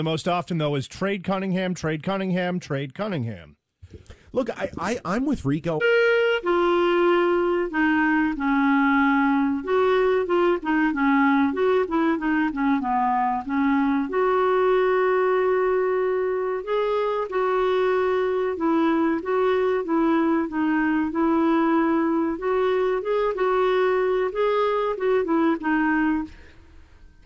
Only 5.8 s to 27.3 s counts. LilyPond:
\new Staff \with { instrumentName = "clarinet" } { \time 4/4 \tempo 4 = 94 ais'4 f'2 dis'4 | cis'2 fis'4 f'8 dis'8 | cis'4 fis'8 e'8 dis'8 cis'8 b4 | cis'4 fis'2.~ |
fis'4 gis'4 fis'2 | e'4 fis'4 e'4 dis'4 | e'2 fis'4 gis'8 fis'8~ | fis'4 gis'4 fis'8 e'8 dis'4 | }